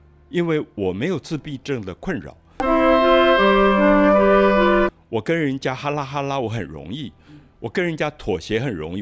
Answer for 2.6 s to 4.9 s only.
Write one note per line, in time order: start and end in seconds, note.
2.60 3.36 C4
2.60 3.00 E4
2.60 4.12 C5
2.60 3.37 E5
3.00 3.37 F4
3.37 4.89 G3
3.37 3.75 G4
3.37 4.89 D5
3.76 4.14 D4
4.13 4.54 G4
4.13 4.89 B4
4.55 4.89 F4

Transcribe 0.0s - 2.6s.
因为我没有自闭症的困扰。